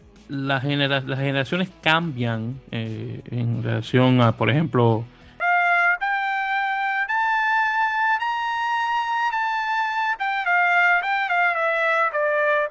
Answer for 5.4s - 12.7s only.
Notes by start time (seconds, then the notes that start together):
5.40 F5
6.00 G5
7.07 A5
8.19 A#5
9.31 A5
10.19 G5
10.45 F5
11.02 G5
11.29 F5
11.54 E5
12.12 D5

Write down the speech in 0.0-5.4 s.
las, las generaciones cambian eh, en relación a, por ejemplo,